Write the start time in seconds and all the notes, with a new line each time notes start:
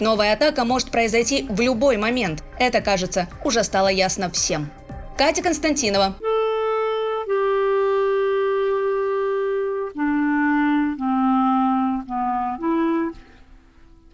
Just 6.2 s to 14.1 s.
6.20 A4
7.26 G4
9.94 D4
10.96 C4
12.06 B3
12.58 E4